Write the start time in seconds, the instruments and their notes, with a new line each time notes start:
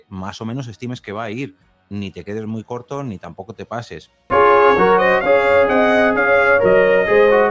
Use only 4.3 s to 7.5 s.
4.30 tuba C#4, trombone F4, horn G#4, trumpet C#5
4.76 tuba F#3, trombone F#4, horn A#4
4.98 horn C5, trumpet D#5
5.20 tuba C#4, trombone G#4, horn C#5, trumpet F5
5.68 tuba C4, horn D#5, trumpet F#5
6.14 tuba C#4, horn C#5, trumpet F5
6.59 tuba F#3, trombone A#4, trumpet D#5
7.06 tuba G#3, trombone G#4, horn C5
7.30 trombone F#4